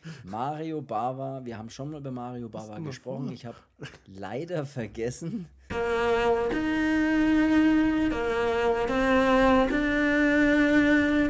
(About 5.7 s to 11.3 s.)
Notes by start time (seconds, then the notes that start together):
5.70 A#3
6.52 D#4
8.11 A#3
8.88 C4
9.70 D4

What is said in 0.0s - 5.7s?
Mario Bava, wir haben schon mal über Mario Bava gesprochen. Ich habe leider vergessen,